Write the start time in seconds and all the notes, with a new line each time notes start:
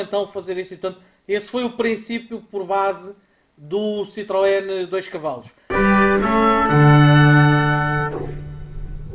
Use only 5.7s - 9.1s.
5.70 G3 G4 B4 D5
6.21 A3 C#4 A4 E5
6.66 D3 D4 F#5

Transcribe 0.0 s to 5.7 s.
então fazer isso. Portanto, esse foi o princípio por base do Citroën 2 cavalos.